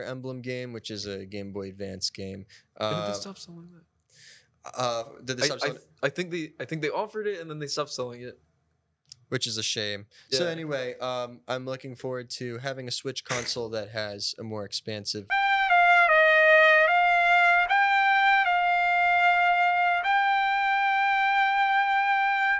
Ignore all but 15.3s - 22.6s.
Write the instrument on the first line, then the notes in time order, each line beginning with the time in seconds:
trumpet
15.30 G5
15.69 F5
16.08 D#5
16.87 F5
17.69 G5
18.45 F5
20.03 G5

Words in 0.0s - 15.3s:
Emblem game, which is a Game Boy Advance game. When did Uh, they stop selling that? uh, did they I, stop I, selling- I think they I think they offered it and then they stopped selling it. Which is a shame. So anyway, um, I'm looking forward to having a Switch console that has a more expansive